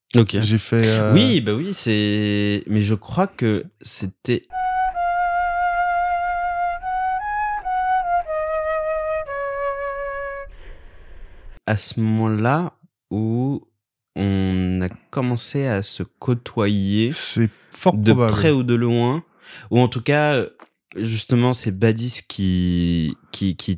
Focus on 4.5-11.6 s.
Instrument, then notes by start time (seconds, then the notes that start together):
flute
4.50 F#5
4.93 F5
6.80 F#5
7.18 G#5
7.62 F#5
8.02 F5
8.25 D#5
9.25 C#5